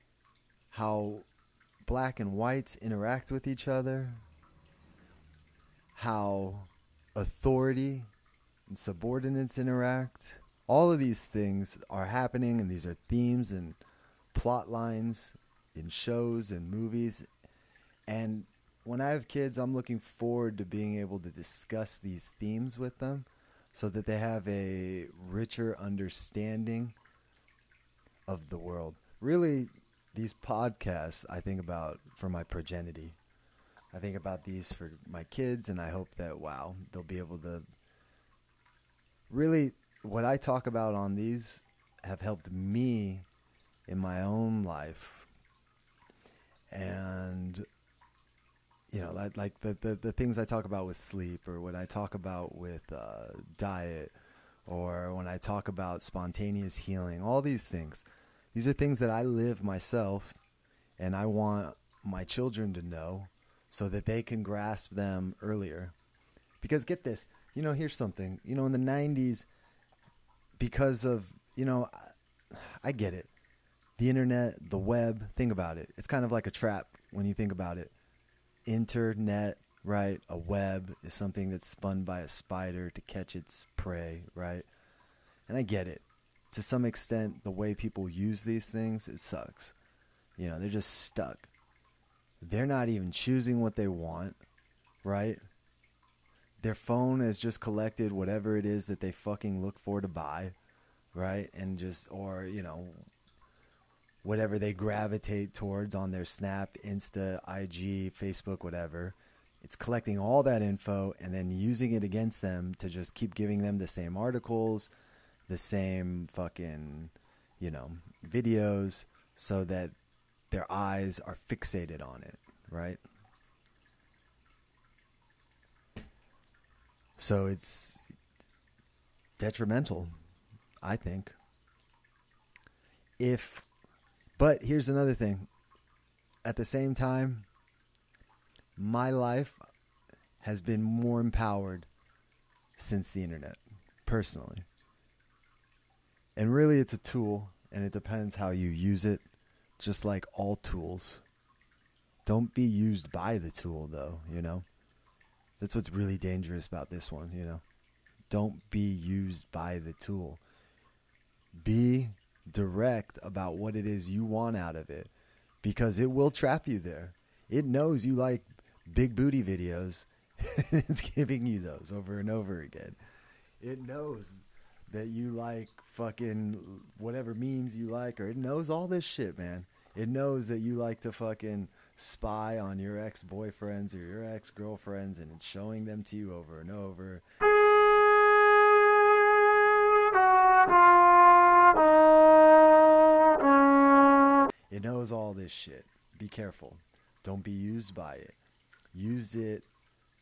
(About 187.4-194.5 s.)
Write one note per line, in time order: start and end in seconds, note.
187.41 190.13 G#4
190.13 190.67 F#4
190.68 191.75 F4
191.75 193.39 D#4
193.40 194.49 C#4